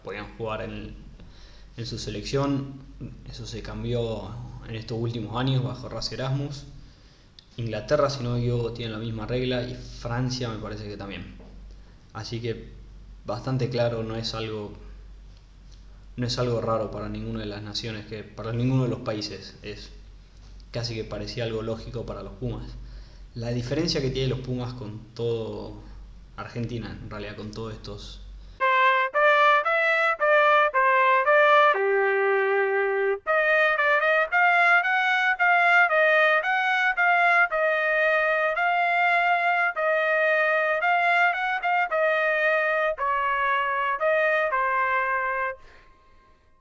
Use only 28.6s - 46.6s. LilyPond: \new Staff \with { instrumentName = "trumpet" } { \time 4/4 \tempo 4 = 113 c''4 d''4 e''4 d''4 | c''4 d''4 g'2~ | g'8. dis''4 d''8 dis''8 f''4 fis''16~ | fis''8. f''4 dis''4 fis''4 f''16~ |
f''8. dis''2 f''4~ f''16~ | f''4 dis''2 f''4 | fis''8 f''8 dis''2 cis''4~ | cis''4 dis''4 c''2 | }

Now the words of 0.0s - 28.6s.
podían jugar en, en su selección. Eso se cambió en estos últimos años bajo Raz Erasmus. Inglaterra, si no me equivoco, tiene la misma regla y Francia me parece que también. Así que bastante claro, no es algo no es algo raro para ninguna de las naciones, que para ninguno de los países es casi que parecía algo lógico para los Pumas. La diferencia que tienen los Pumas con todo Argentina, en realidad con todas estas